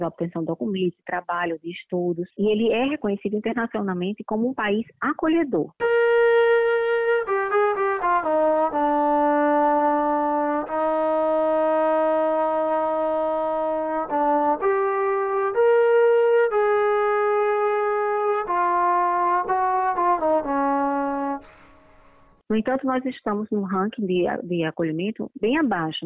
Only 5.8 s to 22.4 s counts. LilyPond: \new Staff \with { instrumentName = "trombone" } { \time 4/4 \tempo 4 = 123 ais'2. g'8 gis'8 | g'8 f'8 dis'4 d'2~ | d'2 dis'2~ | dis'1~ |
dis'4 d'4 g'2 | ais'2 gis'2~ | gis'2 f'2 | fis'4 f'8 dis'8 cis'2 | }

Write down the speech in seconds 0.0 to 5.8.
à obtenção de documentos, de trabalho, de estudos e ele é reconhecido internacionalmente como um país acolhedor.